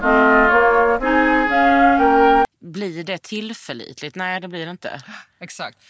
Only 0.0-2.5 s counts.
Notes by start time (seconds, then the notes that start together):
0.00 A3 C4 F4 D#5
0.48 A#3 C#5
0.98 C4 D#4 G#4 G#5
1.47 C#4 F5
1.98 A#3 A#4 G5